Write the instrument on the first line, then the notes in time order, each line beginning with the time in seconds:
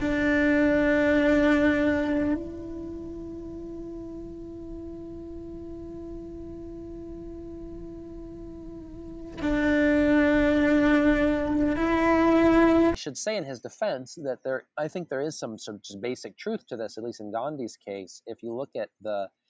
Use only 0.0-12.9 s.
cello
0.00 D4
2.34 E4
9.41 D4
11.75 E4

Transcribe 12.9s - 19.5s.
should say in his defense that there, I think there is some sort of just basic truth to this, at least in Gandhi's case. If you look at the